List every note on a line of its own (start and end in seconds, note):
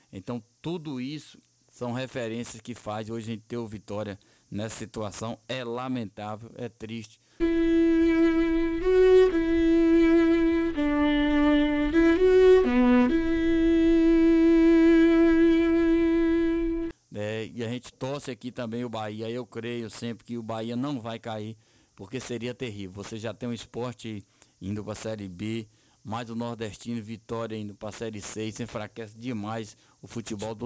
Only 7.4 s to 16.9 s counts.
7.40 8.81 E4
8.81 9.29 F#4
9.31 10.74 E4
10.75 11.93 D4
11.93 12.16 E4
12.16 12.64 F#4
12.64 13.09 B3
13.09 16.90 E4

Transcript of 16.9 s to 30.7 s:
né? E a gente torce aqui também o Bahia. Eu creio sempre que o Bahia não vai cair, porque seria terrível. Você já tem um esporte indo para a Série B, mais o nordestino Vitória indo para a Série C, isso enfraquece demais o futebol do